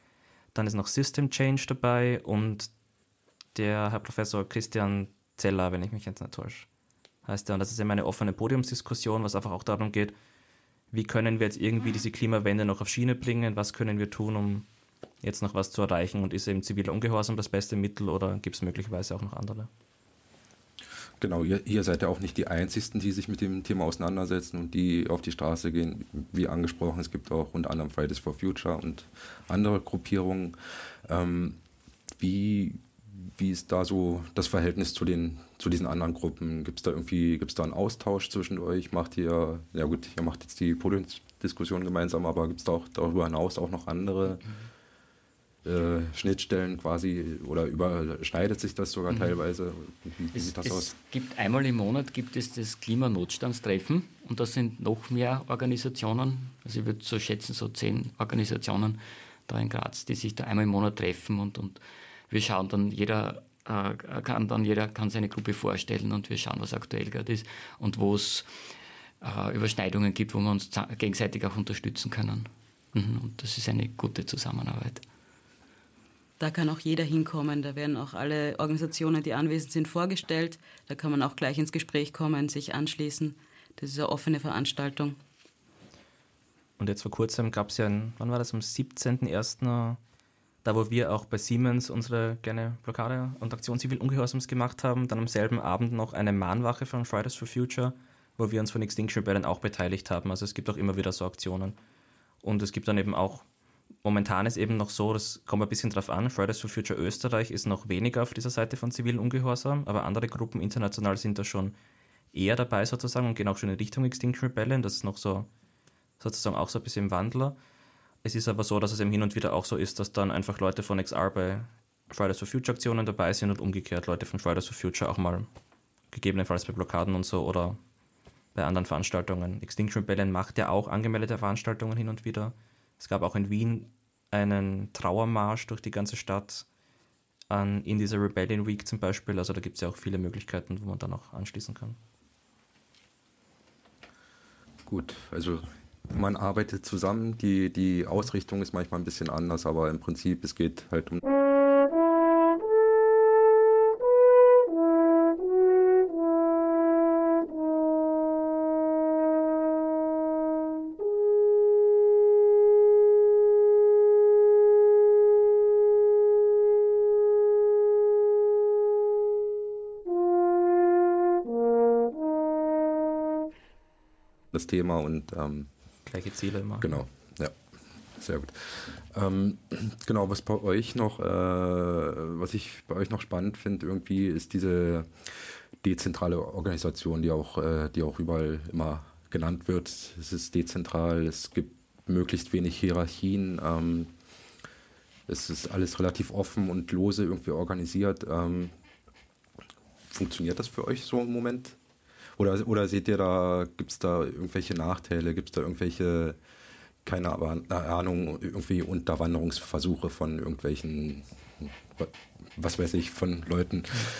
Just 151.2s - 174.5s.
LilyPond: \new Staff \with { instrumentName = "horn" } { \time 4/4 \tempo 4 = 86 cis'4 e'4 a'2 | b'4 e'4 fis'4 e'4~ | e'4 dis'2.~ | dis'2 gis'2~ |
gis'1~ | gis'1~ | gis'2. f'4~ | f'4 ais4 dis'2 | }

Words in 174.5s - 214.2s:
das Thema und ähm, gleiche Ziele immer. Genau, ja. Sehr gut. Ähm, genau, was bei euch noch, äh, was ich bei euch noch spannend finde, irgendwie ist diese dezentrale Organisation, die auch, äh, die auch überall immer genannt wird. Es ist dezentral, es gibt möglichst wenig Hierarchien. Ähm, es ist alles relativ offen und lose irgendwie organisiert. Ähm, Funktioniert das für euch so im Moment? Oder, oder seht ihr da, gibt es da irgendwelche Nachteile, gibt es da irgendwelche, keine Ahnung, irgendwie Unterwanderungsversuche von irgendwelchen, was weiß ich, von Leuten